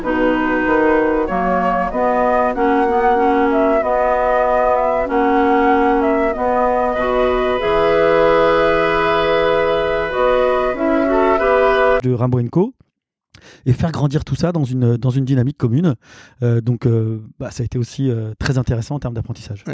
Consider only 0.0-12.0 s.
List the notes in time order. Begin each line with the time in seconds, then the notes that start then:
0.00 B2 D#4 F#4 B4
0.66 D#3
1.26 F#3 A#3 C#5
1.90 B3 D#5
2.54 A#3 C#4 F#5
2.87 B3
3.15 C#4
3.51 E5
3.82 B3 D#5
4.75 E5
5.05 A#3 C#4 F#5
6.01 E5
6.33 B3 D#5
6.94 B2 F#4 B4
7.58 E3 G#4 E5
10.09 B3 F#4 D#5
10.73 C#4 E4 E5
11.05 F#4 A4
11.38 B3 G4 B4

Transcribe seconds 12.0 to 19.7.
de Rimbaud Co et faire grandir tout ça dans une, dans une dynamique commune. Euh, donc, euh, bah, ça a été aussi euh, très intéressant en termes d'apprentissage.